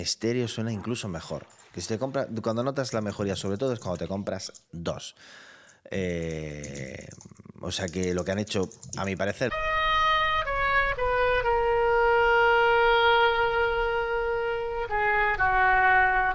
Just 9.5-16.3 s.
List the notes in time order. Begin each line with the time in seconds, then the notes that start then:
9.50 D#5
10.45 C#5
10.97 B4
11.43 A#4
14.89 G#4
15.37 F#4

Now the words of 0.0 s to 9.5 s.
estéreo suena incluso mejor. Que si te compras, cuando notas la mejoría sobre todo es cuando te compras dos. Eh, o sea que lo que han hecho, a mi parecer,